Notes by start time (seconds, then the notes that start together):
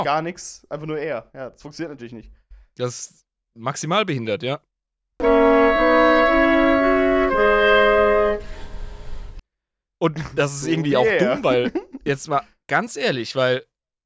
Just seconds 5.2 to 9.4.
5.20 A#3 C#4 C#5 E5
5.73 B3 D#4
6.26 C#4 E4
6.79 F#4
7.28 G#3 G#4 C5 D#5